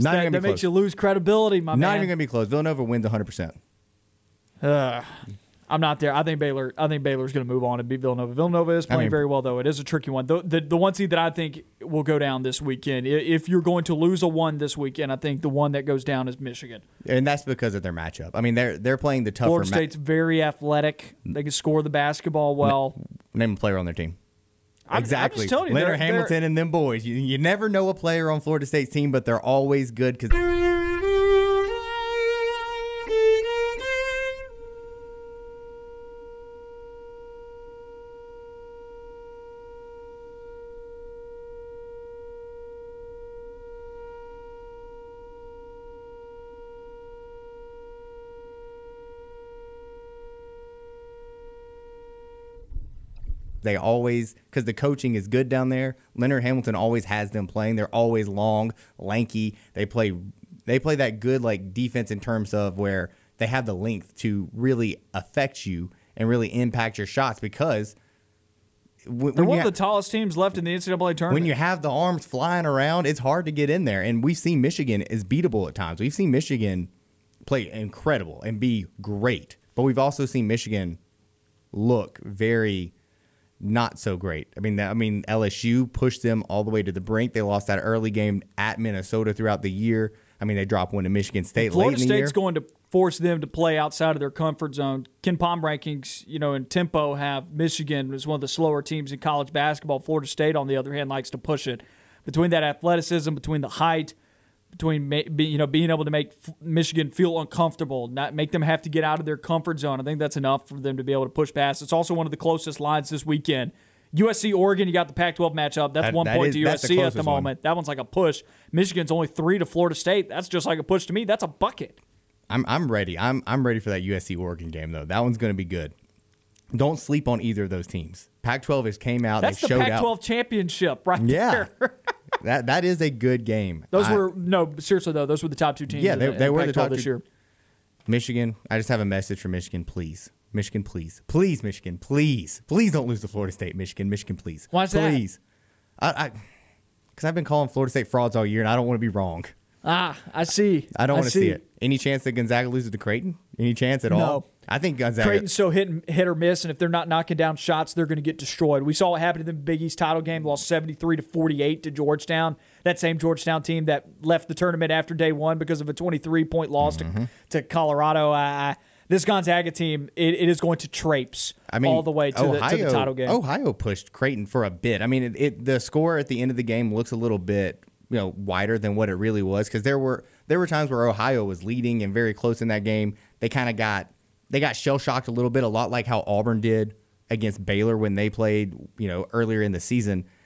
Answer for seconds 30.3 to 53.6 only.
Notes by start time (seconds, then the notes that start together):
30.32 F4
31.00 G4
31.67 A#4
33.08 A4
33.42 A#4
33.79 C5
34.48 A#4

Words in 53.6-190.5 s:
they always because the coaching is good down there. Leonard Hamilton always has them playing. They're always long, lanky. They play they play that good like defense in terms of where they have the length to really affect you and really impact your shots because when, They're one of the tallest teams left in the NCAA tournament. when you have the arms flying around, it's hard to get in there. And we've seen Michigan is beatable at times. We've seen Michigan play incredible and be great, but we've also seen Michigan look very not so great. I mean, that- I mean LSU pushed them all the way to the brink. They lost that early game at Minnesota throughout the year. I mean, they dropped one to Michigan State Florida late in the State's year. going to force them to play outside of their comfort zone. KenPom rankings, you know, in tempo have Michigan as one of the slower teams in college basketball. Florida State, on the other hand, likes to push it. Between that athleticism, between the height, between you know being able to make Michigan feel uncomfortable, not make them have to get out of their comfort zone. I think that's enough for them to be able to push past. It's also one of the closest lines this weekend. USC Oregon, you got the Pac-12 matchup. That's That- one that point is- to that's the USC at the closest one. moment. That one's like a push. Michigan's only three to Florida State. That's just like a push to me. That's a bucket. I'm I'm ready. I'm I'm ready for that USC Oregon game though. That one's going to be good. Don't sleep on either of those teams. Pac-12 has came out. That's they the showed Pac-12 out. championship right Yeah, there. that that is a good game. Those I- were no seriously though. Those were the top two teams. Yeah, in they- in were the Pac-12 top this two- year. Michigan. I just have a message for Michigan, please. Michigan, please, please, Michigan, please, please don't lose to Florida State. Michigan, Michigan, please. Why's that? please. I, I, because I've been calling Florida State frauds all year, and I don't want to be wrong. Ah, I see. I don't want to see it. Any chance that Gonzaga loses to Creighton? Any chance at all? I think Gonzaga. Creighton's so hit and, hit or miss, and if they're not knocking down shots, they're going to get destroyed. We saw what happened in the Big East title game, lost seventy three to forty eight to Georgetown. That same Georgetown team that left the tournament after day one because of a twenty three point loss Mm-hmm. to, to Colorado. I, I, this Gonzaga team, it, it is going to traipse I mean, all the way to, Ohio, the, to the title game. Ohio pushed Creighton for a bit. I mean, it, it the score at the end of the game looks a little bit you know wider than what it really was because there were there were times where Ohio was leading and very close in that game. They kind of got they got shell shocked a little bit, a lot like how Auburn did against Baylor when they played you know earlier in the season.